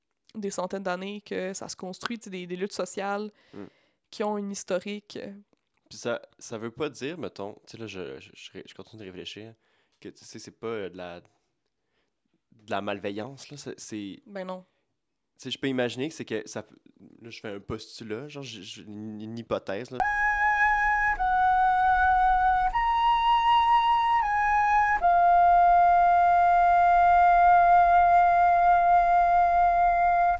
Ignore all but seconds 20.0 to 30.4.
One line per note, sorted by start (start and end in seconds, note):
20.00 21.15 G#5
21.17 22.71 F#5
22.72 24.21 A#5
24.21 24.98 G#5
25.00 30.38 F5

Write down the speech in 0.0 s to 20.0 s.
des centaines d'années que ça se construit des, des luttes sociales Mm. qui ont une historique euh, Puis ça, ça veut pas dire, mettons, tu sais, là, je, je, je continue de réfléchir, que, tu sais, c'est pas euh, de la, de la malveillance, là. c'est- ben non Tu sais, je peux imaginer que c'est que ça. Là, je fais un postulat, genre, une, hypothèse, là.